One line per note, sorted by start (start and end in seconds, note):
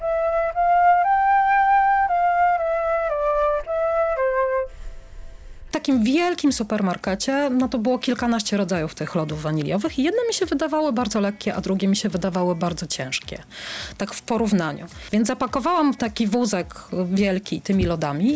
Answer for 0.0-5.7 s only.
0.00 0.52 E5
0.54 1.04 F5
1.04 2.08 G5
2.08 2.58 F5
2.58 3.09 E5
3.09 3.61 D5
3.66 4.16 E5
4.16 4.68 C5